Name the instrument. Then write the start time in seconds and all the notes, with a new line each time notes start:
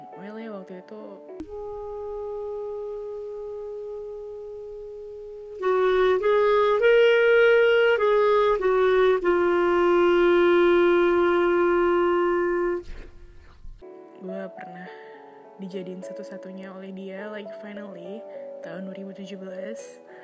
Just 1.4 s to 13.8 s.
clarinet
1.40 G#4
5.59 F#4
6.20 G#4
6.80 A#4
7.98 G#4
8.58 F#4
9.22 F4